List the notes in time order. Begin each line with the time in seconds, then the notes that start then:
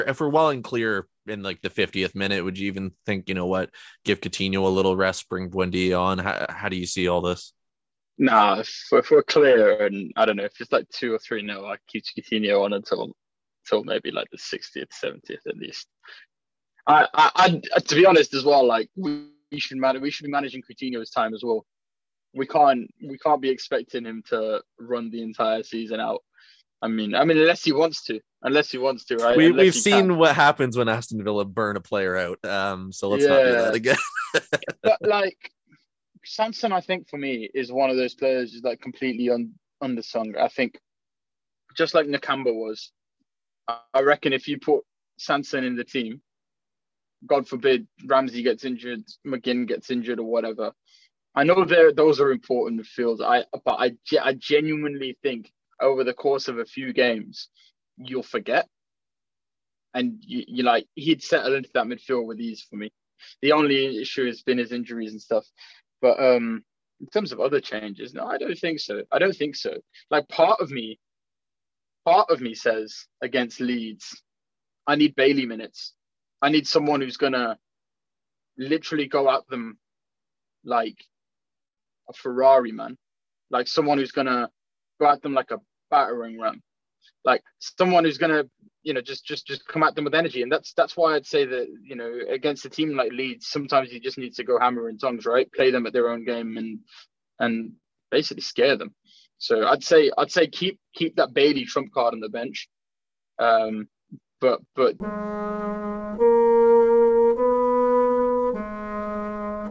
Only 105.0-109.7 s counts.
105.00 G#3
106.18 A#3
107.35 B3
108.52 G#3